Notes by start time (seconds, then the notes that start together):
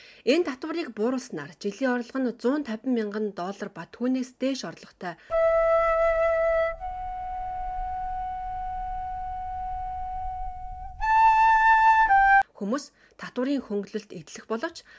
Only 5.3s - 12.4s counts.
5.30 E5
6.73 F#5
11.00 A5
12.08 G5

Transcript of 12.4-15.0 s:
хүмүүс татварын хөнгөлөлт эдлэх боловч